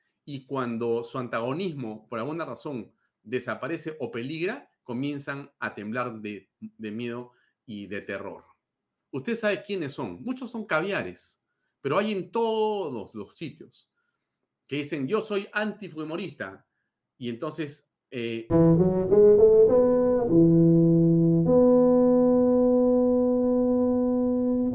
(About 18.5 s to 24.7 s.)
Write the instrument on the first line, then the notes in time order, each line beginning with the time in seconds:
tuba
18.50 E3
18.78 F#3
19.10 G#3
19.38 A3
19.68 B3
20.29 E3
21.45 B3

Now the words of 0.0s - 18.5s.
Y cuando su antagonismo, por alguna razón, desaparece o peligra, comienzan a temblar de, miedo y de terror. Usted sabe quiénes son. Muchos son caviares, pero hay en todos los sitios que dicen yo soy antifujimorista y entonces eh,